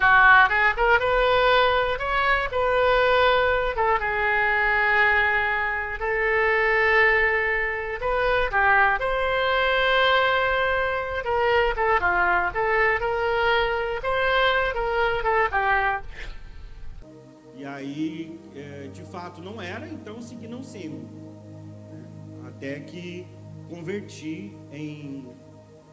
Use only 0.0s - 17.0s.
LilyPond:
\new Staff \with { instrumentName = "oboe" } { \time 4/4 \tempo 4 = 120 fis'4 gis'8 ais'8 b'2 | cis''4 b'2~ b'8 a'8 | gis'1 | a'1 |
b'4 g'4 c''2~ | c''2~ c''8 ais'4 a'8 | f'4 a'4 ais'2 | c''4. ais'4 a'8 g'4 | }